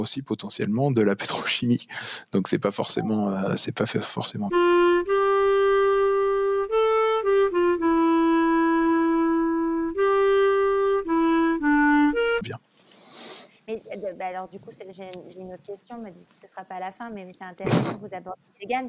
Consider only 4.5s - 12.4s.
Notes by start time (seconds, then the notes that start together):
4.50 F4
5.05 G4
6.69 A4
7.23 G4
7.51 F4
7.78 E4
9.94 G4
11.04 E4
11.59 D4
12.13 A#4